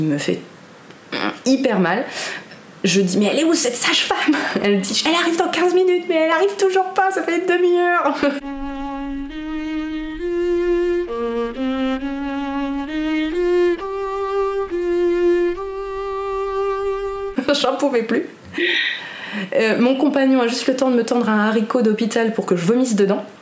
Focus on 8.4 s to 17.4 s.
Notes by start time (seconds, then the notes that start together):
8.40 C#4
9.29 D#4
10.19 F4
11.07 A#3
11.55 C4
12.00 C#4
12.87 D#4
13.31 F4
13.79 G4
14.69 F4
15.55 G4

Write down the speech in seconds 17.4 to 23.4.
J'en pouvais plus. Euh, mon compagnon a juste le temps de me tendre un haricot d'hôpital pour que je vomisse dedans.